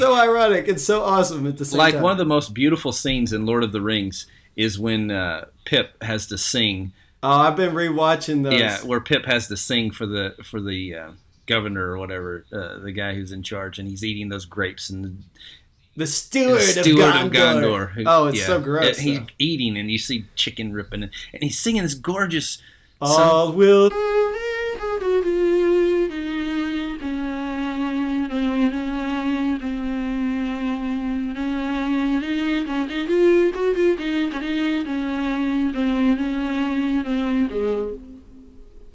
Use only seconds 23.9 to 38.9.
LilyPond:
\new Staff \with { instrumentName = "viola" } { \time 4/4 \tempo 4 = 137 gis'4 ais'4 gis'8 fis'8 f'4~ | f'4 dis'2 cis'4~ | cis'2 c'4 cis'4~ | cis'4 c'2.~ |
c'4 cis'2 dis'4 | cis'8 dis'8 f'4 fis'8 f'8 dis'8. cis'16 | dis'4 cis'2 c'4 | cis'2 c'4 gis4 | }